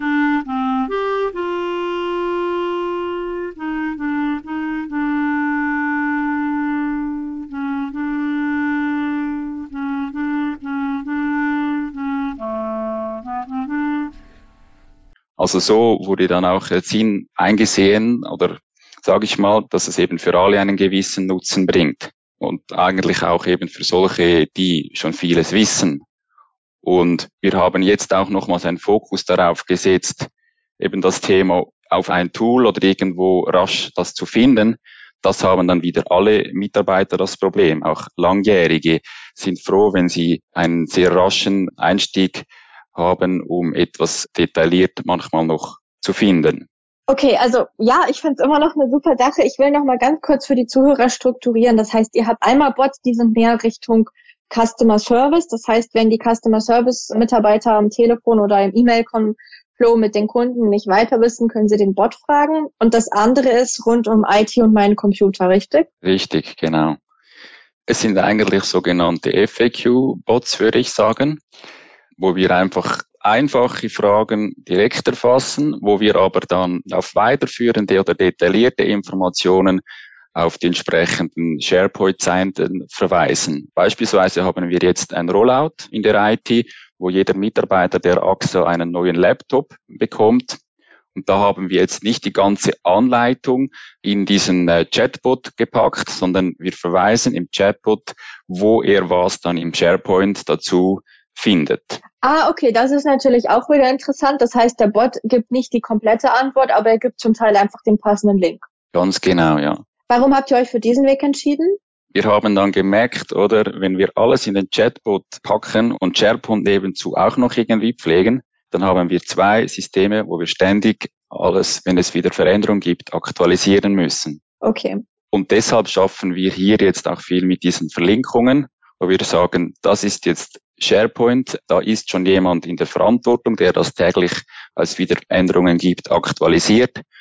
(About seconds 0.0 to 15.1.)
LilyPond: \new Staff \with { instrumentName = "clarinet" } { \time 4/4 \tempo 4 = 136 d'4 c'4 g'4 f'4~ | f'1 | dis'4 d'4 dis'4 d'4~ | d'1~ |
d'4 cis'4 d'2~ | d'2 cis'4 d'4 | cis'4 d'2 cis'4 | a2 b8 c'8 d'4 | }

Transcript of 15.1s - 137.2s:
Also so wurde dann auch Sinn eingesehen oder sage ich mal, dass es eben für alle einen gewissen Nutzen bringt und eigentlich auch eben für solche, die schon vieles wissen. Und wir haben jetzt auch nochmals einen Fokus darauf gesetzt, eben das Thema auf ein Tool oder irgendwo rasch das zu finden, das haben dann wieder alle Mitarbeiter das Problem. Auch Langjährige sind froh, wenn sie einen sehr raschen Einstieg haben, um etwas detailliert manchmal noch zu finden. Okay, also ja, ich finde es immer noch eine super Sache. Ich will noch mal ganz kurz für die Zuhörer strukturieren. Das heißt, ihr habt einmal Bots, die sind mehr Richtung Customer Service. Das heißt, wenn die Customer Service Mitarbeiter am Telefon oder im E-Mail kommen, Flow mit den Kunden nicht weiter wissen, können Sie den Bot fragen. Und das andere ist rund um IT und meinen Computer, richtig? Richtig, genau. Es sind eigentlich sogenannte FAQ-Bots, würde ich sagen, wo wir einfach einfache Fragen direkt erfassen, wo wir aber dann auf weiterführende oder detaillierte Informationen auf die entsprechenden SharePoint-Seiten verweisen. Beispielsweise haben wir jetzt ein Rollout in der IT, wo jeder Mitarbeiter der AXA einen neuen Laptop bekommt. Und da haben wir jetzt nicht die ganze Anleitung in diesen äh, Chatbot gepackt, sondern wir verweisen im Chatbot, wo er was dann im SharePoint dazu findet. Ah, okay, das ist natürlich auch wieder interessant. Das heißt, der Bot gibt nicht die komplette Antwort, aber er gibt zum Teil einfach den passenden Link. Ganz genau, ja. Warum habt ihr euch für diesen Weg entschieden? Wir haben dann gemerkt, oder, wenn wir alles in den Chatbot packen und SharePoint nebenzu auch noch irgendwie pflegen, dann haben wir zwei Systeme, wo wir ständig alles, wenn es wieder Veränderungen gibt, aktualisieren müssen. Okay. Und deshalb schaffen wir hier jetzt auch viel mit diesen Verlinkungen, wo wir sagen, das ist jetzt SharePoint, da ist schon jemand in der Verantwortung, der das täglich, als wieder Änderungen gibt, aktualisiert.